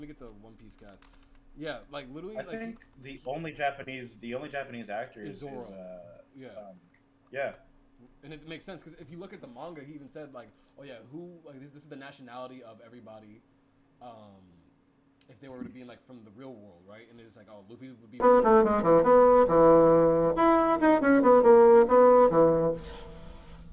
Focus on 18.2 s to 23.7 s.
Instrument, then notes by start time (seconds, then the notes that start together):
bassoon
18.20 B3
18.43 A3
18.63 G#3
18.82 E3
19.03 B3
19.48 E3
20.35 E4
20.80 D#4
21.01 C#4
21.22 B3
21.42 A#3
21.87 B3
22.29 E3